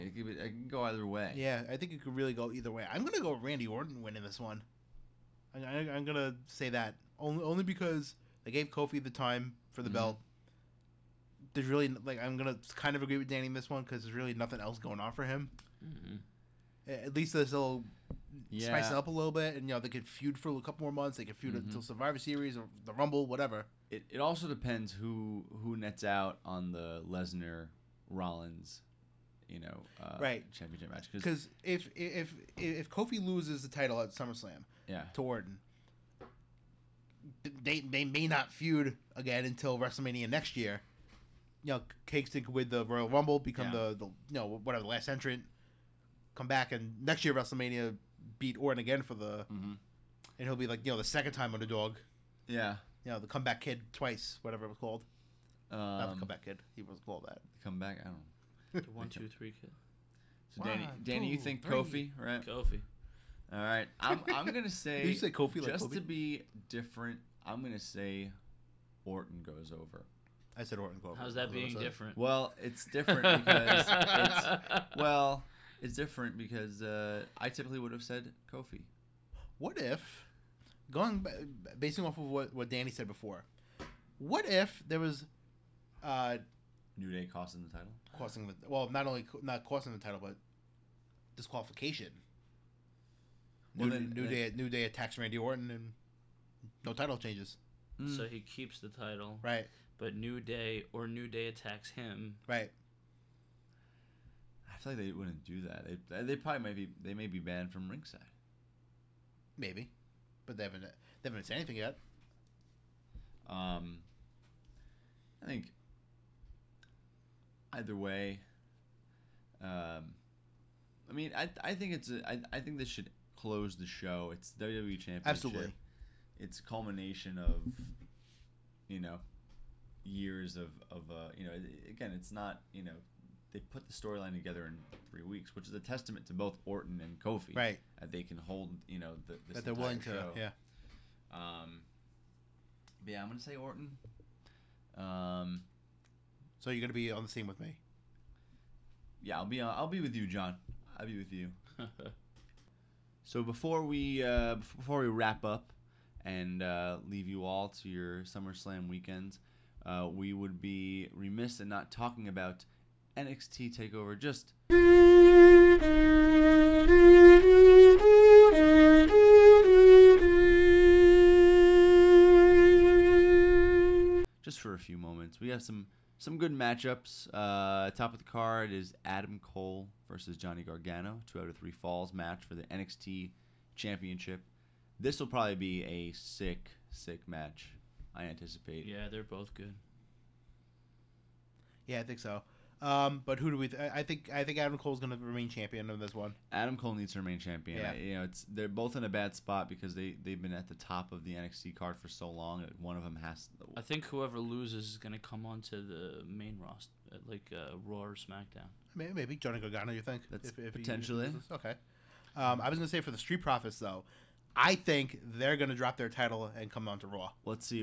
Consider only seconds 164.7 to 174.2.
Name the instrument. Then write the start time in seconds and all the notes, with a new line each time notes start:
viola
164.70 F4
165.80 D#4
166.88 F4
167.41 F#4
168.00 G#4
168.51 D#4
169.08 G#4
169.63 F#4
170.18 F4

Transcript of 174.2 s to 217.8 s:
just for a few moments. We have some some good matchups. Uh, top of the card is Adam Cole versus Johnny Gargano, two out of three falls match for the NXT Championship. This will probably be a sick sick match. I anticipate. yeah, they're both good. Yeah, I think so. Um, but who do we? Th- I I think I think Adam Cole's gonna remain champion of this one. Adam Cole needs to remain champion. Yeah. I- you know, it's they're both in a bad spot because they they've been at the top of the NXT card for so long. that One of them has. To, I think whoever loses is gonna come onto the main roster, uh, like uh, Raw or SmackDown. Maybe, maybe Johnny Gargano. You think? That's he- potentially. loses? okay. Um, I was gonna say for the Street Profits though, I think they're gonna drop their title and come on to Raw Let's see.